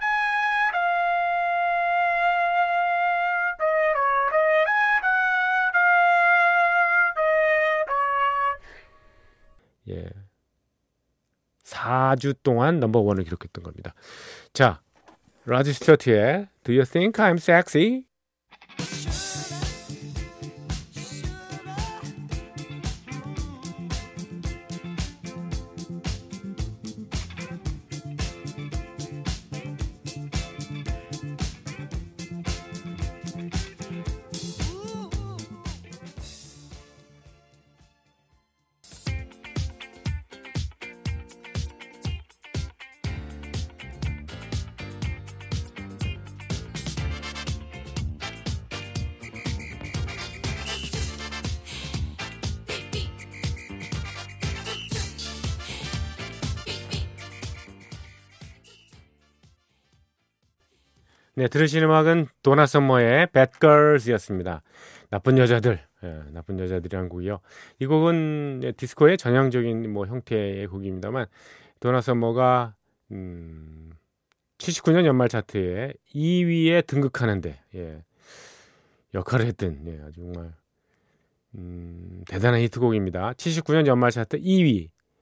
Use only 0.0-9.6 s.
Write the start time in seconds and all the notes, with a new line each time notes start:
0.00 G#5
0.72 F5
3.59 D#5
3.94 C#5
4.31 D#5
4.65 G#5
5.02 F#5
5.72 F5
7.15 D#5
7.87 C#5